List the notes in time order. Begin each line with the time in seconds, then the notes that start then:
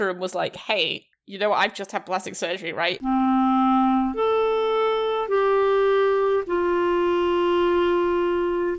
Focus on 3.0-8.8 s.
3.00 C4
4.14 A4
5.28 G4
6.46 F4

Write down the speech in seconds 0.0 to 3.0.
her and was like, hey, you know, I've just had plastic surgery, right?